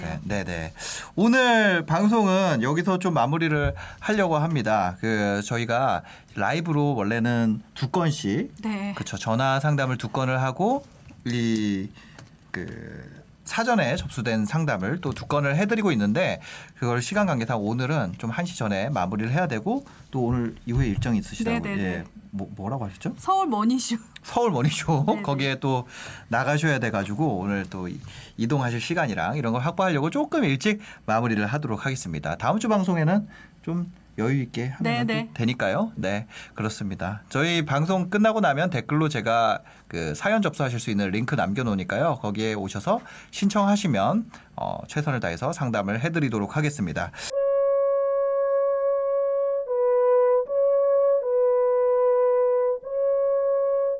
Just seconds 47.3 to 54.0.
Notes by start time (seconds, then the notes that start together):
47.30 C#5
49.66 B4
50.46 C#5
51.22 B4
52.83 C#5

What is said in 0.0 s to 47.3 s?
그러니까요. 네네. 오늘 방송은 여기서 좀 마무리를 하려고 합니다. 그 저희가 라이브로 원래는 두 건씩 네. 그렇죠. 전화 상담을 두 건을 하고 이그 사전에 접수된 상담을 또 두 건을 해드리고 있는데 그걸 시간 관계상 오늘은 좀 1시 전에 마무리를 해야 되고 또 오늘 이후에 일정이 있으시다고 네네네. 예. 뭐, 뭐라고 하셨죠? 서울 머니쇼. 서울 머니쇼 네네. 거기에 또 나가셔야 돼가지고 오늘 또 이- 이동하실 시간이랑 이런 걸 확보하려고 조금 일찍 마무리를 하도록 하겠습니다. 다음 주 방송에는 좀 여유 있게 하면 네네. 또 되니까요. 네 그렇습니다. 저희 방송 끝나고 나면 댓글로 제가 그 사연 접수하실 수 있는 링크 남겨놓으니까요. 거기에 오셔서 신청하시면 어, 최선을 다해서 상담을 해드리도록 하겠습니다.